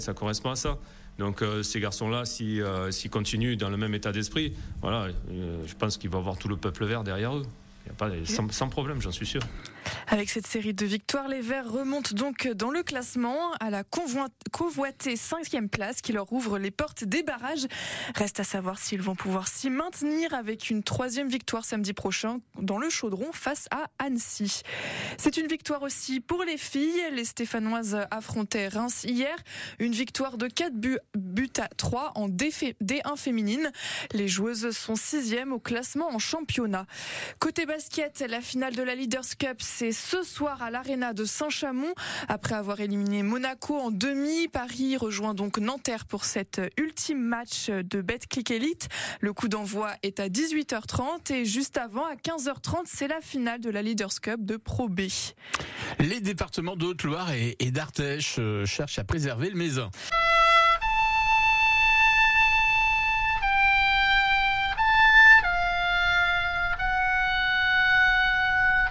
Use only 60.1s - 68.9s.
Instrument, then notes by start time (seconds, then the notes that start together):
oboe
60.11 E5
60.81 A5
63.42 G5
64.77 A5
65.43 F5
66.78 F#5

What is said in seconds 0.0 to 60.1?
Ça correspond à ça. Donc euh, ces garçons-là, s'ils euh, si continuent dans le même état d'esprit, voilà, je pense qu'il va avoir tout le peuple vert derrière eux. Y a pas, sans, sans problème, j'en suis sûr. Avec cette série de victoires, les Verts remontent donc dans le classement à la convoitée cinquième place qui leur ouvre les portes des barrages. Reste à savoir s'ils vont pouvoir s'y maintenir avec une troisième victoire samedi prochain dans le Chaudron face à Annecy. C'est une victoire aussi pour les filles. Les Stéphanoises affrontaient Reims hier. Une victoire de 4 buts, à 3 en D1 féminine. Les joueuses sont sixième au classement en championnat. Côté basket, la finale de la Leaders Cup, c'est ce soir à l'Arena de Saint-Chamond. Après avoir éliminé Monaco en demi, Paris rejoint donc Nanterre pour cet ultime match de Betclic Elite. Le coup d'envoi est à 18h30 et juste avant, à 15h30, c'est la finale de la Leaders Cup de Pro B. Les départements de Haute-Loire et, d'Ardèche cherchent à préserver le Mézin.